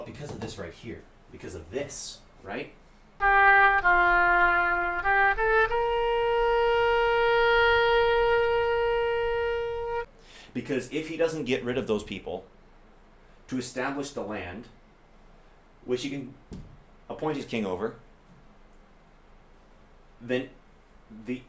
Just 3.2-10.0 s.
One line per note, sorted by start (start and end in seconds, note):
3.20 3.82 G4
3.82 5.03 F4
5.03 5.34 G4
5.36 5.68 A4
5.69 10.05 A#4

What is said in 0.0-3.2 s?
because of this right here, because of this, right?